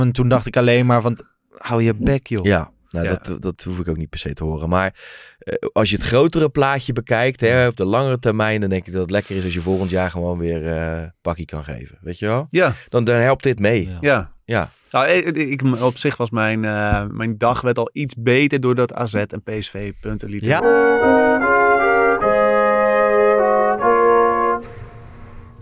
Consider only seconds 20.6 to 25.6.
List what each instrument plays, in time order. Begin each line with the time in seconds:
20.60 tuba A#3, trombone C#4, horn A#4, trumpet F#5
21.00 tuba C4, trombone D#4
21.40 tuba C#4, trombone F4, horn G#4, trumpet F5
21.79 trombone G4, horn A#4
22.20 tuba G#3, trombone G#4, horn C5, trumpet D#5
23.38 trombone F#4
23.77 tuba A#3, trombone F4, horn A#4, trumpet C#5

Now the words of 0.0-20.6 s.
En toen dacht ik alleen maar van, hou je bek joh. ja, nou, Ja. Dat, dat hoef ik ook niet per se te horen. Maar eh, als je het grotere plaatje bekijkt, hè, op de langere termijn, dan denk ik dat het lekker is als je volgend jaar gewoon weer eh pakkie kan geven. Weet je wel? Ja, Dan, dan helpt dit mee. Ja. ja. Ja. Nou, ik, ik- op zich was mijn, eh, mijn dag werd al iets beter doordat AZ en PSV punten lieten Ja?